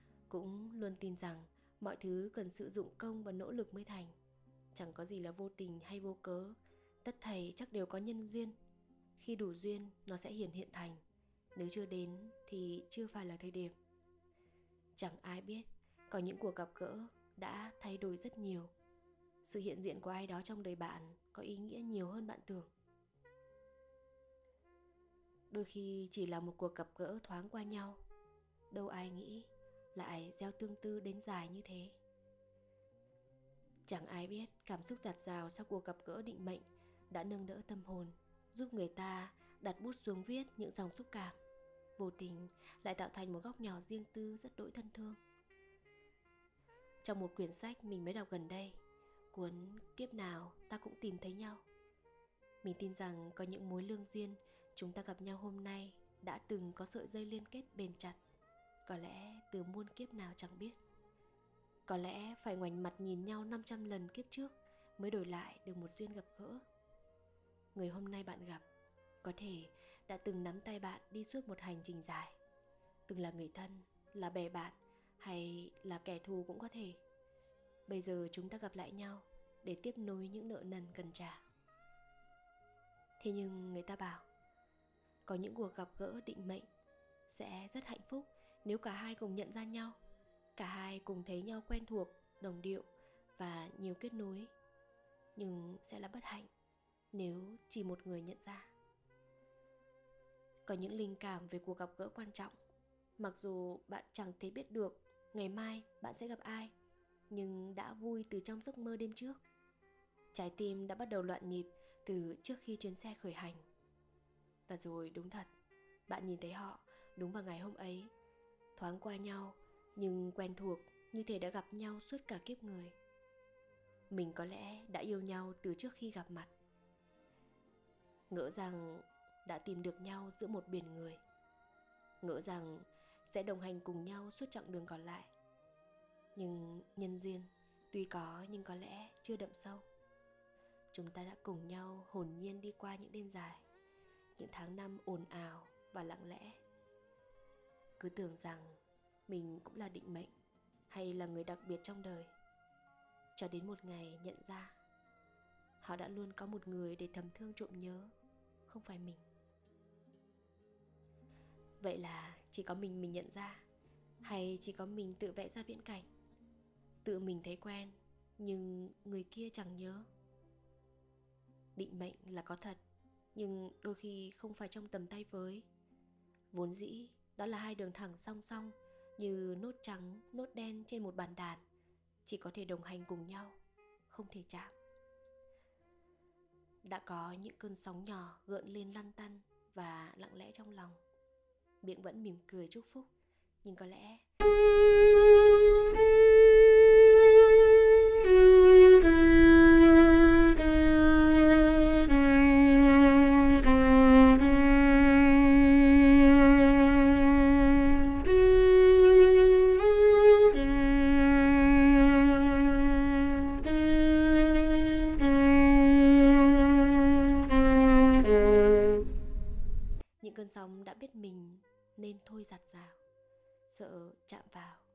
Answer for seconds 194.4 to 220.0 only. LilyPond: \new Staff \with { instrumentName = "viola" } { \time 4/4 \tempo 4 = 78 gis'2 a'2~ | a'4 fis'4 e'2 | dis'2 cis'2 | c'4 cis'2.~ |
cis'2 fis'2 | gis'4 cis'2.~ | cis'4 dis'2 cis'4~ | cis'2 c'4 gis4 | }